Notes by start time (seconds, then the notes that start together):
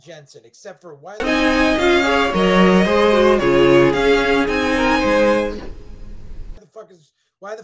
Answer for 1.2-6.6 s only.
1.20 C4 D#4 D#5 G#5
1.78 C#4 F4 F5
2.02 G#4 C#5
2.33 F#3 A#4 D#5
2.85 G#3 G#4 C5
3.12 F#4
3.38 C#3 F4 G#4 C#5
3.93 C#4 F5
4.47 C4 D#4 G#5
4.76 A#4
4.99 G#3 C5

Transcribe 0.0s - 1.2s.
Jensen, except for why